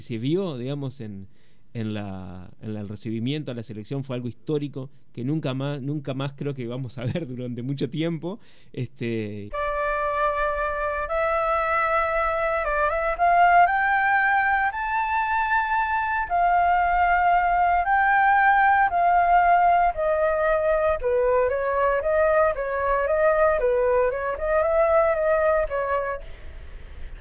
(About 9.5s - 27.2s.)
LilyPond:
\new Staff \with { instrumentName = "flute" } { \time 4/4 \tempo 4 = 115 d''2. e''4~ | e''2 d''8 e''8 f''4 | g''2 a''2~ | a''4 f''2. |
g''2 f''2 | dis''2 b'4 cis''4 | dis''4 cis''4 dis''4 b'4 | cis''8 dis''8 e''4 dis''4 cis''4 | }